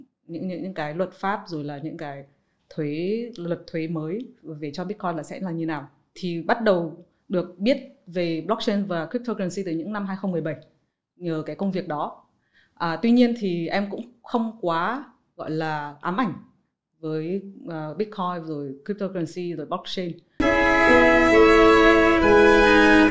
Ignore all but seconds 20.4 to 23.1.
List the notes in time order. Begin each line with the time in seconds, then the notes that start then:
20.40 C#4 E4 G#4 E5
20.87 B3
21.30 A3 C#5
22.21 G#3 B4 G#5
22.62 D#4